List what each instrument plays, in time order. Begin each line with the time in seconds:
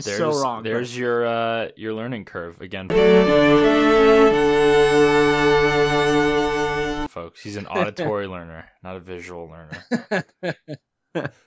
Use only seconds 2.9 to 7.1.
2.90 cello F#3, viola A3, violin A4
2.96 violin D5
3.26 cello D3, viola D4
3.62 cello A3, violin E5
3.95 viola C#4
4.29 cello D3, viola D4, violin F#5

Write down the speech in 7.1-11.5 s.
folks. He's an auditory learner, not a visual learner.